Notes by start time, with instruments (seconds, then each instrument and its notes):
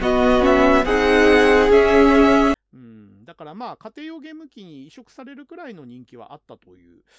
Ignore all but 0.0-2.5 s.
0.00 viola B3, cello B3, violin F#4 D#5
0.40 viola C#4, violin E5
0.84 cello C4, viola D#4, violin G#4 F#5
1.69 cello C#4, viola C#4, violin E5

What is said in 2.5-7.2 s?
うん、だからまあ家庭用ゲーム機に移植されるくらいの人気はあったという、